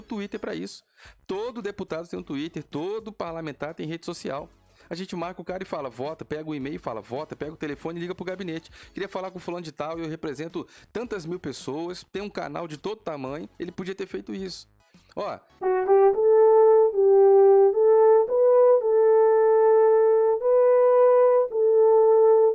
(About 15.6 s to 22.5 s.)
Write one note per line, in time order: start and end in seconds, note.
15.61 15.86 F#4
15.86 16.13 G4
16.14 16.93 A4
16.93 17.73 G4
17.73 18.26 A4
18.28 18.81 B4
18.81 20.40 A4
20.40 21.47 B4
21.51 22.55 A4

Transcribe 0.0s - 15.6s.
Twitter para isso. Todo deputado tem um Twitter, todo parlamentar tem rede social. A gente marca o cara e fala, vota, pega o e-mail fala, vota, pega o telefone e liga pro gabinete. Queria falar com o fulano de tal, eu represento tantas mil pessoas, tem um canal de todo tamanho, ele podia ter feito isso. Ó,